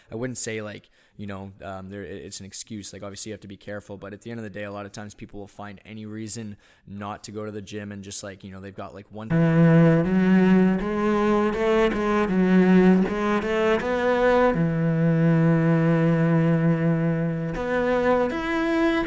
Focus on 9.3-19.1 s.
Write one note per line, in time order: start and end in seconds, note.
9.30 10.04 E3
10.04 10.79 F#3
10.80 11.53 G#3
11.53 11.91 A3
11.93 12.28 G#3
12.28 13.03 F#3
13.08 13.42 G#3
13.42 13.80 A3
13.80 14.54 B3
14.54 17.54 E3
17.55 18.30 B3
18.30 19.05 E4